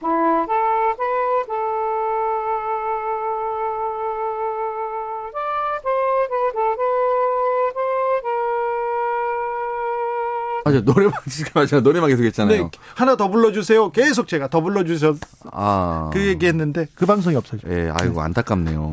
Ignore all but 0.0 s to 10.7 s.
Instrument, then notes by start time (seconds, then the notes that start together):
saxophone
0.01 E4
0.46 A4
0.97 B4
1.47 A4
5.32 D5
5.83 C5
6.28 B4
6.53 A4
6.76 B4
7.74 C5
8.22 A#4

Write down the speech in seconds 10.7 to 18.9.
아, 저 노래방 맞아요. 노래방 계속 했잖아요. 네, 하나 더 불러 주세요. 계속 제가 더 불러 주셔. 아. 그 얘기했는데 그 방송이 없어져. 예, 아이고 안타깝 네요.